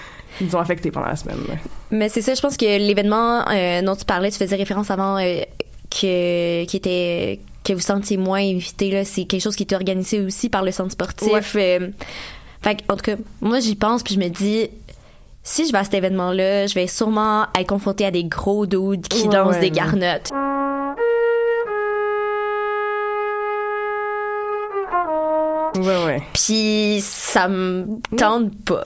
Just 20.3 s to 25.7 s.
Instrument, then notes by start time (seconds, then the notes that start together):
trombone
20.30 C#4
20.97 A#4
21.65 G#4
24.70 G4
24.91 F4
25.05 D#4